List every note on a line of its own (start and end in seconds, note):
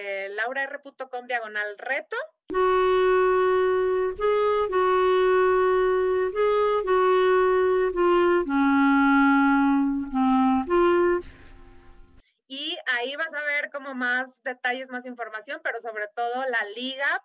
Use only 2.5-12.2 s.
2.50 4.12 F#4
4.18 4.69 G#4
4.69 6.31 F#4
6.32 6.83 G#4
6.83 7.92 F#4
7.93 8.45 F4
8.45 10.07 C#4
10.11 10.65 C4
10.66 11.20 F4